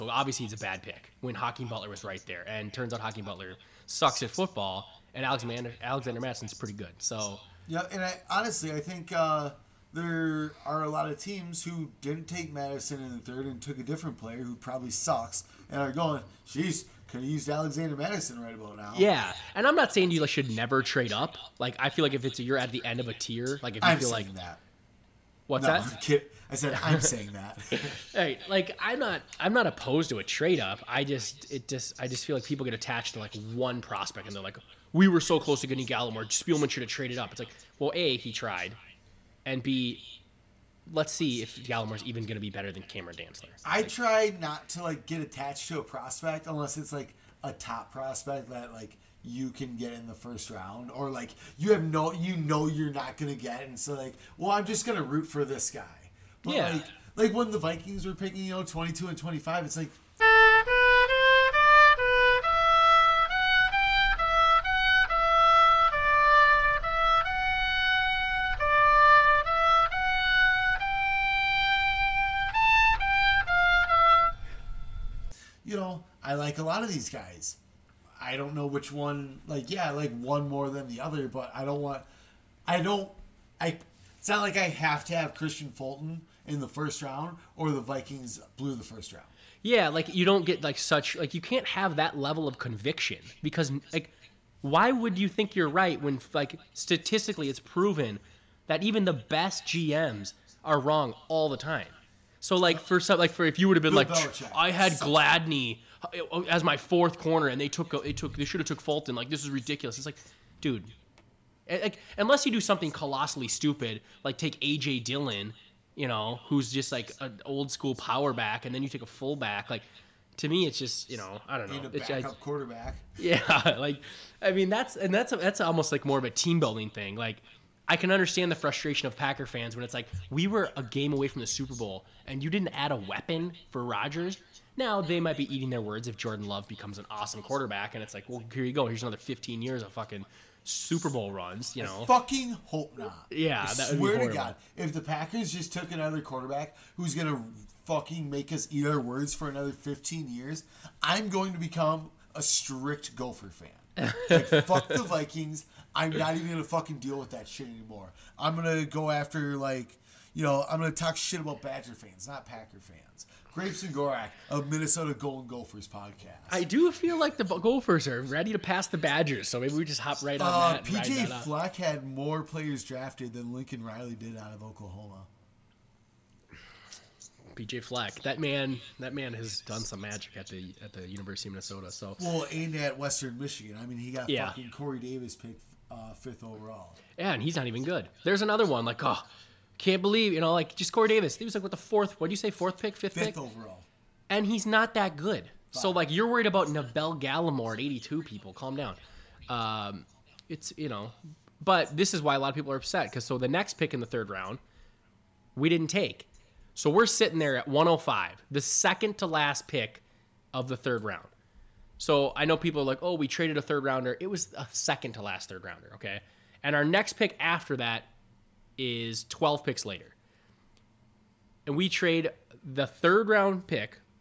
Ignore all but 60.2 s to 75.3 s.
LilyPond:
\new Staff \with { instrumentName = "oboe" } { \time 4/4 \tempo 4 = 136 a'4 b'4 c''4 d''4 | b'4 e''2 fis''4 | g''4 e''4 fis''4 e''4~ | e''4 d''2 e''4 |
fis''2. d''4~ | d''4 e''4 fis''2 | g''1 | a''4 g''4 f''4 e''4 | }